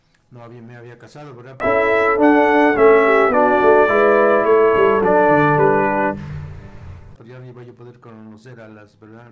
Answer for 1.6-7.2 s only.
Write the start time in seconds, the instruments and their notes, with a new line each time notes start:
1.60 tuba C#4, trombone E4, horn A4, trumpet E5
2.17 trombone D4, tuba D4, trumpet F#5
2.74 tuba A3, trombone C#4, trumpet E5
3.04 horn G4
3.28 tuba B3, trombone D4, horn F#4, trumpet D5
3.61 tuba A3
3.88 tuba G#3, trombone E4, horn B4
4.44 tuba A3, horn A4, trumpet C#5
4.76 tuba G3
5.01 tuba F#3, trombone D4, trumpet D5
5.29 tuba D3
5.57 tuba G3, trumpet B4
5.85 horn G4